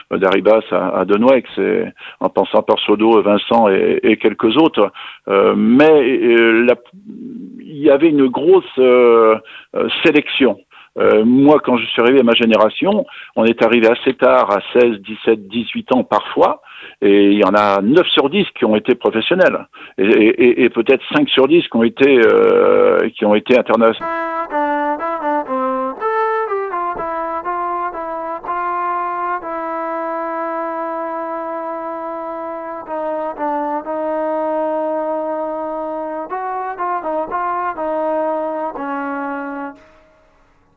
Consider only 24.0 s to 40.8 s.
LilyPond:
\new Staff \with { instrumentName = "trombone" } { \time 4/4 \tempo 4 = 122 e'4 d'4 e'8 d'8 c'4 | a'4 g'8 f'8 e'4 f'4 | e'4 f'2 e'4~ | e'1~ |
e'2 dis'4 d'4 | dis'1~ | dis'4 fis'4 f'8 dis'8 f'4 | dis'2 cis'2 | }